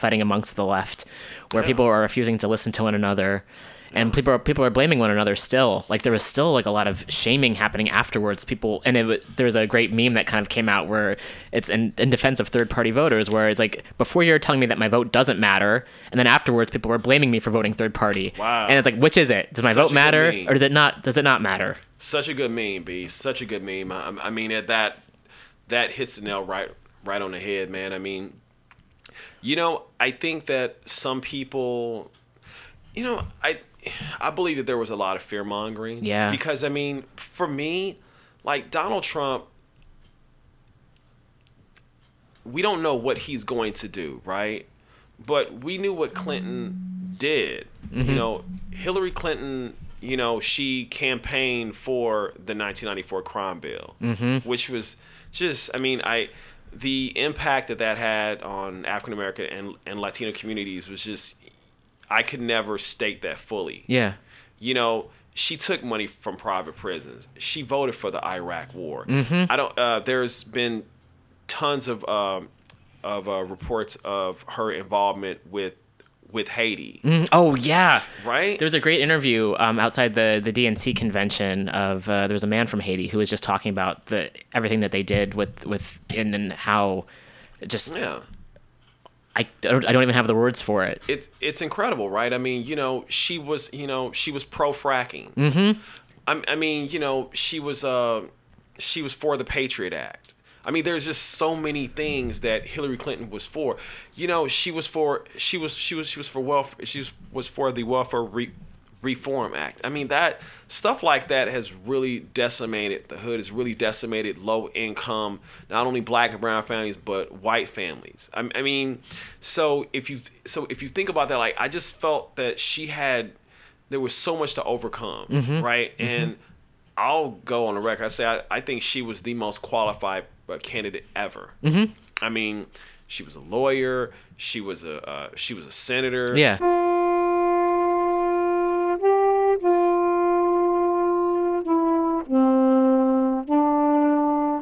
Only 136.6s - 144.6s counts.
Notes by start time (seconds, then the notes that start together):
136.60 F4
138.98 G4
139.58 F4
141.63 E4
142.26 C4
143.44 D4